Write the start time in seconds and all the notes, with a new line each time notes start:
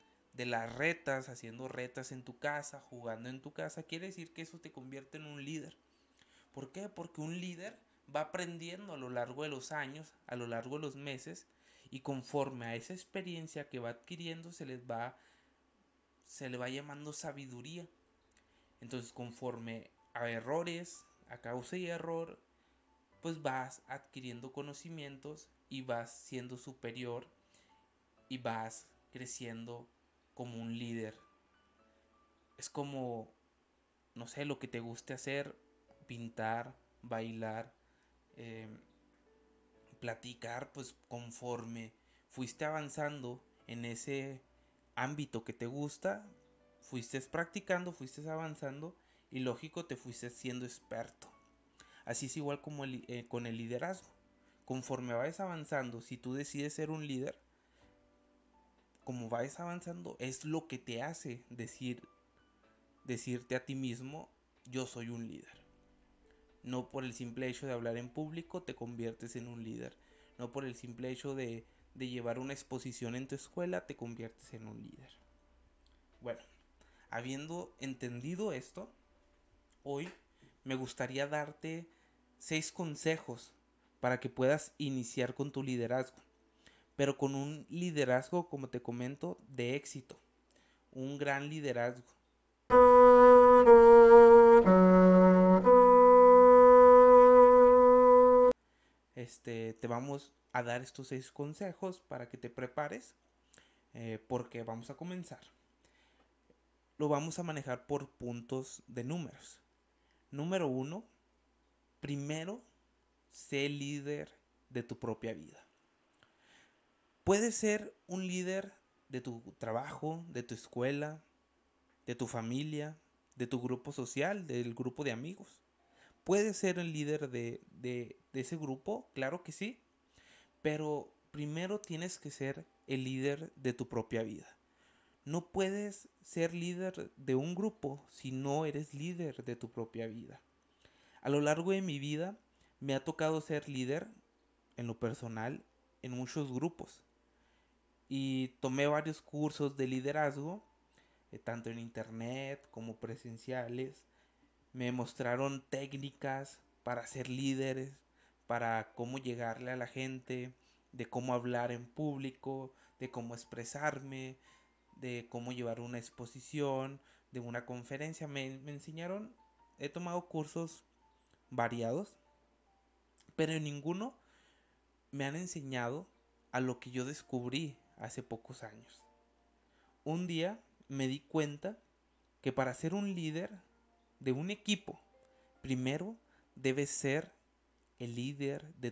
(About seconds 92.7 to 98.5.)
92.70 B3
93.65 A#3
94.64 F#3
95.63 B3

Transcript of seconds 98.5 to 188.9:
Este, te vamos a dar estos seis consejos para que te prepares eh, porque vamos a comenzar. Lo vamos a manejar por puntos de números. Número uno, primero, sé líder de tu propia vida. Puedes ser un líder de tu trabajo, de tu escuela, de tu familia, de tu grupo social, del grupo de amigos. ¿Puedes ser el líder de, de ese grupo? Claro que sí. Pero primero tienes que ser el líder de tu propia vida. No puedes ser líder de un grupo si no eres líder de tu propia vida. A lo largo de mi vida me ha tocado ser líder en lo personal en muchos grupos. Y tomé varios cursos de liderazgo, eh, tanto en internet como presenciales. Me mostraron técnicas para ser líderes, para cómo llegarle a la gente, de cómo hablar en público, de cómo expresarme, de cómo llevar una exposición, de una conferencia. Me, enseñaron, he tomado cursos variados, pero ninguno me han enseñado a lo que yo descubrí hace pocos años. Un día me di cuenta que para ser un líder de un equipo, primero debes ser el líder de